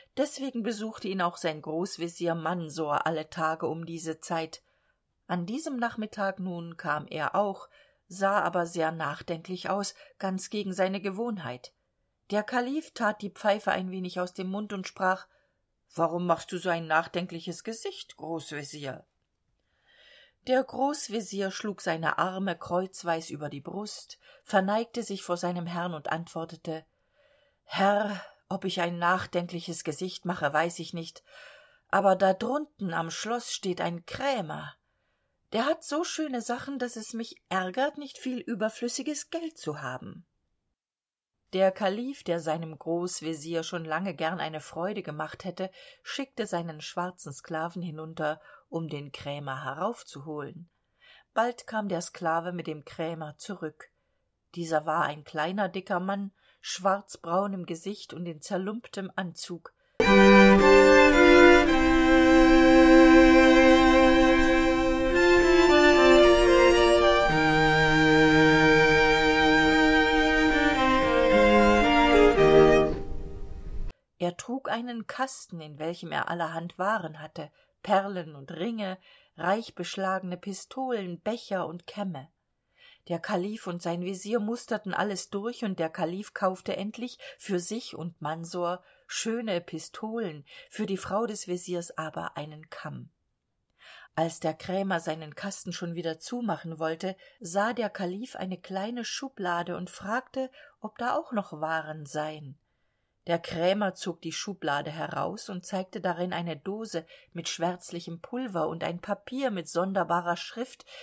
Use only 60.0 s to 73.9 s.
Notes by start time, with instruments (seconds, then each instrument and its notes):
60.00 cello G3, violin B4 G5
60.07 viola G4
60.58 cello D4, violin C5 A5
61.11 viola F4, violin B4 F5
61.64 viola E4, violin C5 G5
61.70 cello C4
65.09 viola F4, cello F4, violin A5
65.42 cello E4
65.68 cello D4, violin D5
65.96 cello C4
66.21 cello A#3, violin A#5
66.46 violin C5
66.75 violin D5
67.00 violin G5
67.28 cello D#3, viola D#4, violin A#4
69.69 cello D#4
70.52 cello D4
70.75 cello C4, violin C5
71.03 cello A#3
71.31 cello G#3, violin F5
71.80 cello A#3, viola D4, violin A#4
72.11 violin G#4
72.35 cello D#3, viola A#3, violin G4 D#5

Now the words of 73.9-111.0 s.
Er trug einen kasten in welchem er allerhand waren hatte perlen und ringe reich beschlagene pistolen becher und kämme. Der kalif und sein vezier musterten alles durch und der kalif kaufte endlich für sich und mansor schöne pistolen für die frau des veziers aber einen kamm. Als der krämer seinen kasten schon wieder zumachen wollte sah der kalif eine kleine schublade und fragte ob da auch noch waren seien der krämer zog die schublade heraus und zeigte darin eine dose mit schwärzlichem pulver und ein papier mit sonderbarer schrift